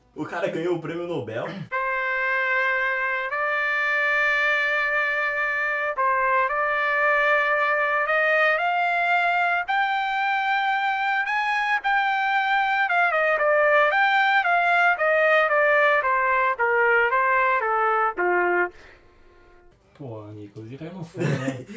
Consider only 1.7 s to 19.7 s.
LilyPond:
\new Staff \with { instrumentName = "trumpet" } { \time 4/4 \tempo 4 = 113 c''2. d''4~ | d''1 | c''4 d''2. | dis''4 f''2 g''4~ |
g''2 gis''4 g''4~ | g''4 f''8 dis''8 d''4 g''4 | f''4 dis''4 d''4 c''4 | ais'4 c''4 a'4 f'4 | }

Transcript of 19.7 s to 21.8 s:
Pô, Nicolas, e o cara não foi, né?